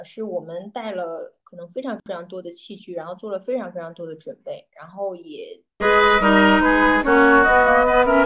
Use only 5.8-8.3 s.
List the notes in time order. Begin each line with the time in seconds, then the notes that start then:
5.80 G#3 G#4 B4 D#5
6.19 G3 D#4 A#4
6.60 G#3 G#4 B4
7.02 A#3 C#4 F#4 C#5
7.43 B3 D#5
7.64 A#3
7.86 B3 B4
8.05 C#4 A#4 E5